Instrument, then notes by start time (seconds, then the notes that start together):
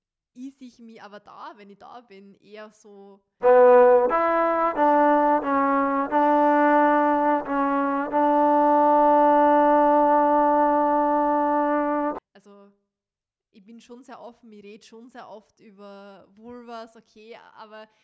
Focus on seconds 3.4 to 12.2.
trombone
3.42 B3
4.09 E4
4.75 D4
5.42 C#4
6.10 D4
7.44 C#4
8.10 D4